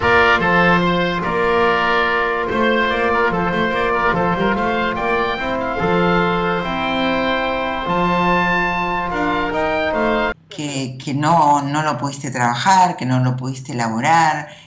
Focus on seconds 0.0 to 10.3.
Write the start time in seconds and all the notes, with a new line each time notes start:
0.00 A#3 F4 A#4 D5
0.39 F3 A4 C5
0.80 C5
1.23 A#3 A#4 D5
2.46 A3 C5
2.89 A#3 D5
3.13 A#4
3.30 F3 A4 C5
3.51 A3 C5
3.70 A#3 D5
3.93 A#4
4.12 F3 A4 C5
4.35 G3 A#4
4.55 A3 C5 F5
4.95 A#3 D5 G5
5.36 C4 E4 C5
5.59 F5
5.79 F3 A4
6.62 C4 E4 G5
7.84 F3 F4 A5
9.10 D4 A#4 F5
9.51 D#4 G5
9.91 A3 C5 F5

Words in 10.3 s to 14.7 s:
que, no, lo pudiste trabajar, que no lo pudiste elaborar,